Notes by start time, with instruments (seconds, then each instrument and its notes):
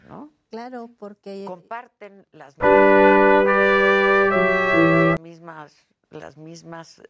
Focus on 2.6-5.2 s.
2.60 tuba G3, trombone D4, horn B4, trumpet B4
3.45 trombone G4, trumpet D5
4.29 tuba F#3, horn C#5, trumpet E5
4.73 tuba E3